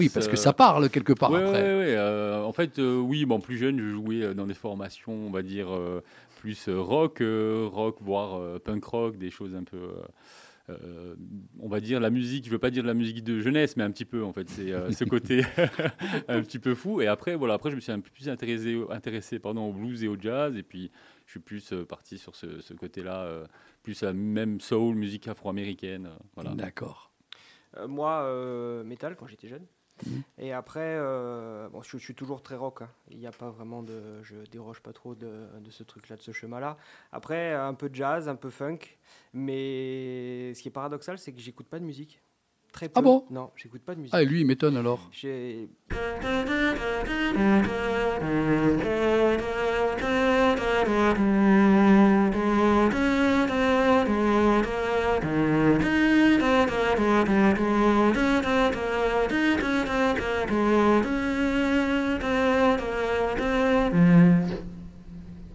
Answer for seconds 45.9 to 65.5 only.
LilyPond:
\new Staff \with { instrumentName = "cello" } { \time 4/4 \tempo 4 = 103 ais8 c'8 d'8 ais8 dis'8 g8 ais4 | dis4 a4 ais4 c'4 | ais8 gis8 g2 gis4 | cis'4 c'4 gis4 ais4 |
dis4 dis'4 c'8 ais8 gis8 g8 | gis4 cis'8 c'8 ais4 dis'8 cis'8 | c'8 ais8 gis4 cis'2 | c'4 ais4 c'4 f4 | }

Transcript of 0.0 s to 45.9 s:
Oui, parce que euh, ça parle quelque part Ouais, après. ouais, euh, en fait, euh, oui, bon, plus jeune, je jouais dans des formations, on va dire, euh, plus rock, rock, voire punk rock, des choses un peu. Euh, on va dire la musique, je veux pas dire la musique de jeunesse, mais un petit peu en fait, c'est euh, ce côté un petit peu fou. Et après, voilà, après je me suis un peu plus intéressé, intéressé pardon, au blues et au jazz, et puis je suis plus euh, parti sur ce, côté-là, plus la même soul, musique afro-américaine. D'accord. Moi, métal quand j'étais jeune. Et après, euh, bon, je, je suis toujours très rock. hein. Il n'y a pas vraiment de. Je déroge pas trop de, de ce truc-là, de ce chemin-là. Après, un peu de jazz, un peu funk. Mais ce qui est paradoxal, c'est que j'écoute pas de musique. Très peu. Ah bon? Non, j'écoute pas de musique. Ah, et lui, il m'étonne alors. C'est